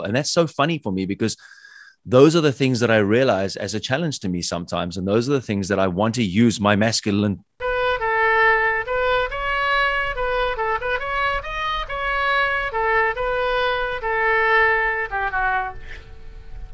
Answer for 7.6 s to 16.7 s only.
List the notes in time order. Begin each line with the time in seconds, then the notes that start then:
7.60 B4
7.99 A4
8.86 B4
9.30 C#5
10.15 B4
10.57 A4
10.80 B4
10.99 C#5
11.42 D#5
11.88 C#5
12.72 A4
13.15 B4
14.01 A4
15.10 G4
15.30 F#4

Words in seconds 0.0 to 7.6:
And that's so funny for me because those are the things that I realize as a challenge to me sometimes. And those are the things that I want to use my masculine